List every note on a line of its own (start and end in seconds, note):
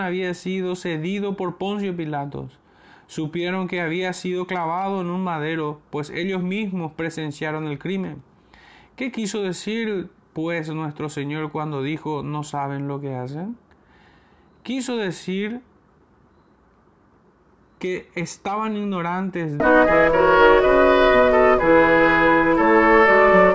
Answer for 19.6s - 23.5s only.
19.60 19.86 B3
19.60 19.86 D#4
19.60 19.85 F#4
19.60 20.09 D#5
19.85 20.37 E3
19.85 20.12 E4
19.85 20.10 G#4
20.11 21.60 F#4
20.11 20.61 A#4
20.11 20.61 C#5
20.37 20.62 D#3
20.61 21.10 C#3
20.61 21.31 B4
20.61 21.58 D#5
21.10 21.59 B2
21.31 21.56 A4
21.58 22.58 E3
21.58 23.05 E4
21.58 22.56 G#4
21.58 22.56 B4
22.56 23.07 A3
22.56 23.54 A4
22.56 23.05 C#5
23.05 23.32 G#3
23.05 23.54 F#4
23.05 23.54 D5
23.32 23.54 F#3